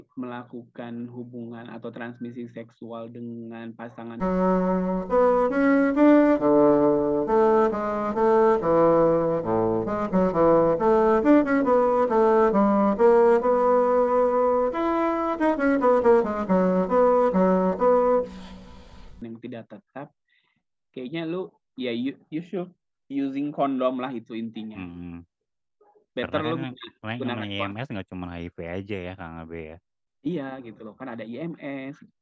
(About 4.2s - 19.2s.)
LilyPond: \new Staff \with { instrumentName = "bassoon" } { \time 4/4 \tempo 4 = 137 fis2 b4 cis'4 | d'4 d2 a4 | gis4 a4 e2 | a,4 gis8 fis8 e4 a4 |
d'8 cis'8 b4 a4 g4 | ais4 b2. | e'4. dis'8 cis'8 b8 ais8 gis8 | fis4 b4 fis4 b4 | }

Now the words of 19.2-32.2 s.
yang tidak tetap kayaknya lu ya you, you should using kondom lah itu intinya hmm. Better lu kan gunakan IMS nggak cuma HIV aja ya Kang Abe ya. Iya gitu loh. Kan ada IMS gitu